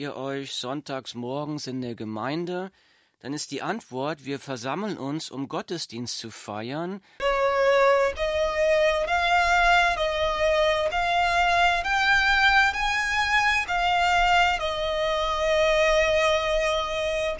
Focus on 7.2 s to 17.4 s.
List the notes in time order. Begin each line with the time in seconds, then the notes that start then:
7.20 C#5
8.16 D#5
9.06 F5
9.96 D#5
10.91 F5
11.83 G5
12.73 G#5
13.67 F5
14.59 D#5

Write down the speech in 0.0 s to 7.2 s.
ihr euch sonntags morgens in der Gemeinde, dann ist die Antwort, wir versammeln uns, um Gottesdienst zu feiern,